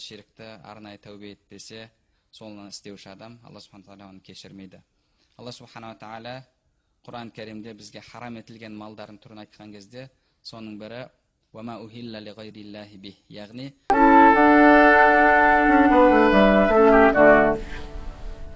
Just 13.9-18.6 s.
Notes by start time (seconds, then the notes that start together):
13.90 C#4 E4 A4 A5
14.33 D4 F#5
15.67 C#4
15.90 B3 B4
16.09 A3
16.30 G3 E5
16.68 A3
16.75 C#4 A4
16.91 G4
17.13 D3 A3 F#4 D5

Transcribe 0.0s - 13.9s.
ширкті арнайы тәубе етпесе соны істеуші адам алла субхан тағала оны кешірмейді. Алла субханала тағала құран кәрімде бізге харам етілген малдардың түрін айтқан кезде соның бірі яғни